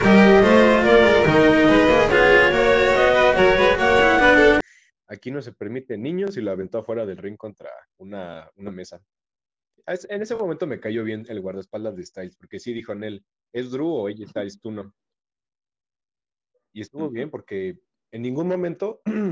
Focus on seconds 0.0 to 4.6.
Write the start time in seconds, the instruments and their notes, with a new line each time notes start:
0.00 double bass G3, cello G4, violin A#4, clarinet D#5
0.42 double bass A3, cello F4, violin C5
0.83 double bass A#3, violin A#4, clarinet D5
1.03 double bass G#3
1.25 double bass D#3, cello D#4, clarinet D#5
1.67 double bass G#3, violin B4
1.87 double bass A#3, cello G#4
2.08 double bass B3, cello F4, violin G#4, clarinet C#5
2.51 double bass A#3, cello F#4, violin C#5
2.94 double bass B3, clarinet D#5
3.13 violin B4
3.35 double bass F#3, violin A#4, clarinet C#5
3.56 double bass G#3, violin B4
3.78 double bass A#3, violin C#5, clarinet F#5
4.00 cello E4
4.18 double bass B3, cello D4, violin B4
4.36 violin A4